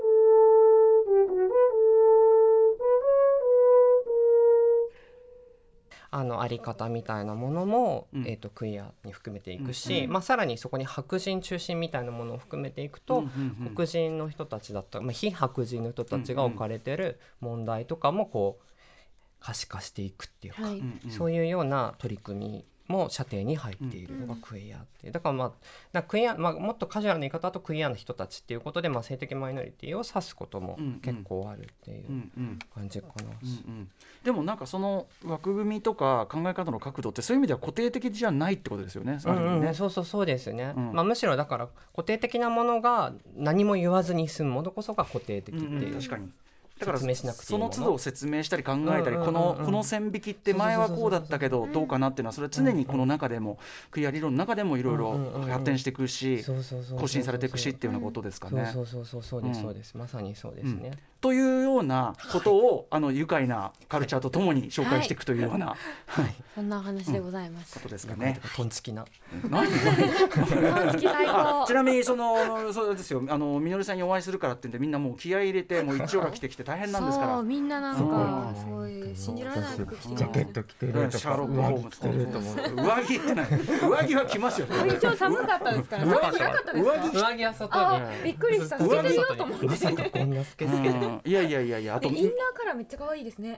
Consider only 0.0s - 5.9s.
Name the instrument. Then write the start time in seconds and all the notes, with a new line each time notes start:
horn
0.00 A4
1.06 G4
1.28 F#4
1.50 B4
1.70 A4
2.79 B4
3.01 C#5
3.40 B4
4.06 A#4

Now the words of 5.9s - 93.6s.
あのあり方みたいなものも、うん。えー、とクイアに含めていくし、うん。まあ、さらにそこに白人中心みたいなものを含めていくと、うんうんうん。黒人の人たちだったまあ、非白人の人たちが置かれてる問題とかもこう可視化していくっていうか、はい。うんうんそういうような取り組みも射程に入っているのがクイアってだからまあクイア、まあ、もっとカジュアルな言い方だとクイアの人たちっていうことで、まあ、性的マイノリティを指すこともうんうん結構あるっていううんうん感じかな。うんうんでもなんかその枠組みとか考え方の角度ってそういう意味では固定的じゃないってことですよね。うんうん、そうそうそうですね、うんまあ、むしろだから固定的なものが何も言わずに済むものこそが固定的ってうんいうう、ん確かに。だからその都度説明したり考えたり、このこの線引きって前はこうだったけどどうかなっていうのはそれは常にこの中でもクリア理論の中でもいろいろ発展していくし更新されていくしっていうようなことですかね。そうそうそうそうです、うん。そうです。まさにそうですね、というようなことをあの愉快なカルチャーとともに紹介していくというような。そんなお話でございます。ことですかね。トンチキな。ち。なみにそのそうですよ。あのみのりさんにお会いするからってんでみんなもう気合い入れてもう一応が着てきて大変なんですから。そうみんななんかすごい信じられない服着て。ジャケット着てうんるとかシャーロック・ホー上ムズ着着てると思う上着ってない上着は着ますよね一応寒かったですから。上着なかったですか。上着。は外びっくりした。上着透けてみようと思って。まさかこんなスケスケで、うん。いやいやいやいやあとえインナーカラーめっちゃ可愛いですね。